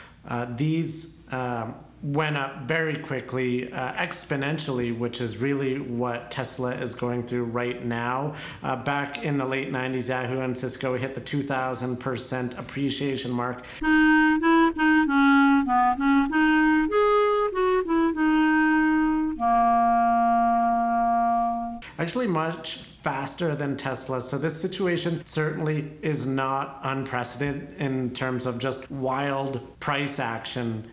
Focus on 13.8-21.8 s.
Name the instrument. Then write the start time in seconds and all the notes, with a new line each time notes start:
clarinet
13.81 D#4
14.39 E4
14.76 D#4
15.06 C#4
15.65 B3
15.96 C#4
16.29 D#4
16.88 G#4
17.52 F#4
17.85 E4
18.13 D#4
19.36 A#3